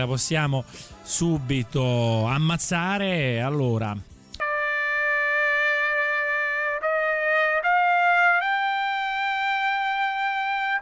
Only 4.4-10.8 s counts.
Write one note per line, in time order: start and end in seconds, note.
4.40 6.80 D5
6.81 7.61 D#5
7.63 8.40 F5
8.40 10.80 G5